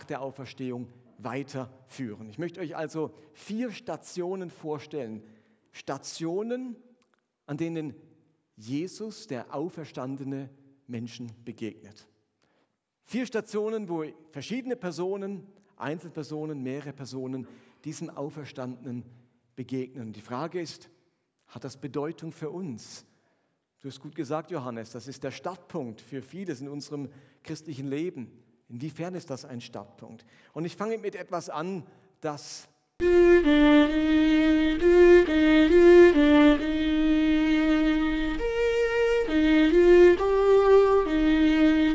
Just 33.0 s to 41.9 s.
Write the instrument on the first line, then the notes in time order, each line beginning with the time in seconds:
viola
33.00 F4
33.44 D4
33.88 D#4
34.80 F4
35.27 D#4
35.69 F4
36.13 D4
36.59 D#4
38.38 A#4
39.28 D#4
39.71 F4
40.18 G4
41.06 D#4